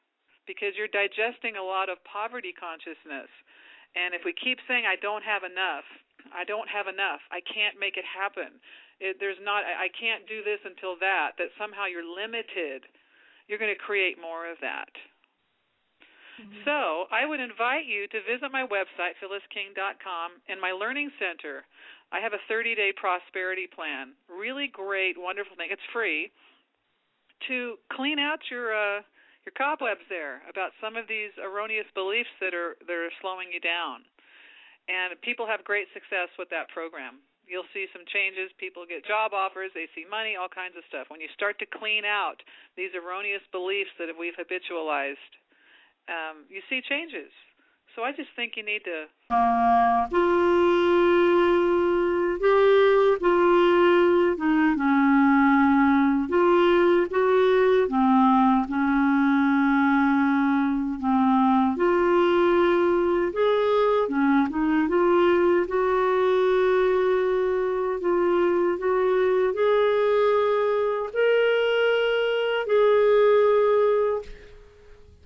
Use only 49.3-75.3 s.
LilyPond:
\new Staff \with { instrumentName = "clarinet" } { \time 4/4 \tempo 4 = 77 ais4 f'2. | g'4 f'4. dis'8 cis'4~ | cis'4 f'4 fis'4 c'4 | cis'2. c'4 |
f'2 gis'4 cis'8 dis'8 | f'4 fis'2. | f'4 fis'4 gis'2 | ais'2 gis'2 | }